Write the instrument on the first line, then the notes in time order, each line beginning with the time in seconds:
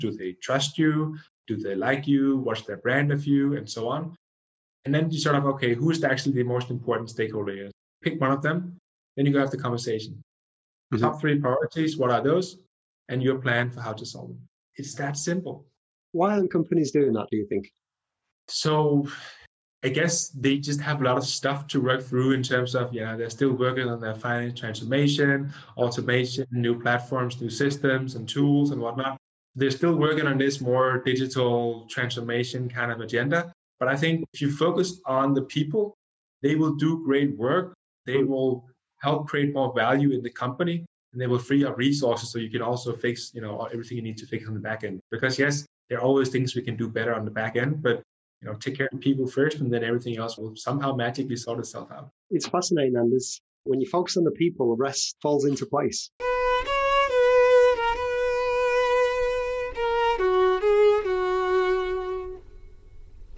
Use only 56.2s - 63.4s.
violin
56.20 B4
56.66 C#5
57.09 B4
57.75 A#4
57.95 B4
59.75 A#4
60.19 F#4
60.60 G#4
61.04 F#4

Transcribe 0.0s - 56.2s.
Do they trust you? Do they like you? What's their brand of you? And so on. And then you sort of, okay, who's actually the most important stakeholder here? Pick one of them. Then you go have the conversation. Mm-hmm. Top three priorities, what are those? And your plan for how to solve it. It's that simple. Why aren't companies doing that, do you think? So I guess they just have a lot of stuff to work through in terms of, you know, they're still working on their finance transformation, automation, new platforms, new systems and tools and whatnot. They're still working on this more digital transformation kind of agenda. But I think if you focus on the people, they will do great work. They hmm. will help create more value in the company and they will free up resources so you can also fix you know everything you need to fix on the back end. Because yes there are always things we can do better on the back end but you know take care of people first and then everything else will somehow magically sort itself out. It's fascinating anders when you focus on the people the rest falls into place.